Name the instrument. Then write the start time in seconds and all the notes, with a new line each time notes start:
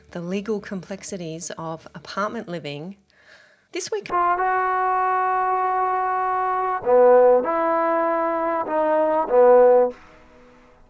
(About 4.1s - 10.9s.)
trombone
4.10 F4
4.38 F#4
6.84 B3
7.43 E4
8.66 D#4
9.28 B3